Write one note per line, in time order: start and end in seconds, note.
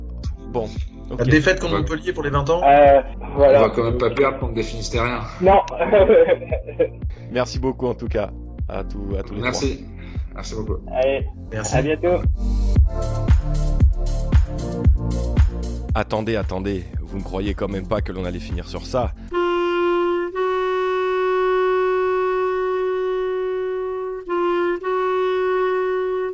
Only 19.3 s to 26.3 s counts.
19.31 20.32 F4
20.32 24.23 F#4
24.26 24.78 F4
24.80 26.33 F#4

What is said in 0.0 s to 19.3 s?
Bon, la défaite contre Montpellier pour les 20 ans euh, voilà. On va quand même pas perdre contre des Finistériens. Non. Merci beaucoup en tout cas à, tous à tous les Merci. Merci beaucoup. Allez, Merci. à bientôt. Attendez, attendez, vous ne croyez quand même pas que l'on allait finir sur ça